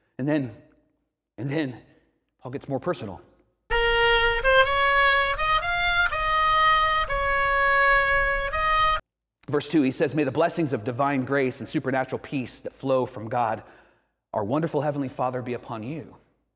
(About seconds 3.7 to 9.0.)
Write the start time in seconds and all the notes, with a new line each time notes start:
3.70 A#4
4.43 C5
4.64 C#5
5.37 D#5
5.61 F5
6.11 D#5
7.08 C#5
8.51 D#5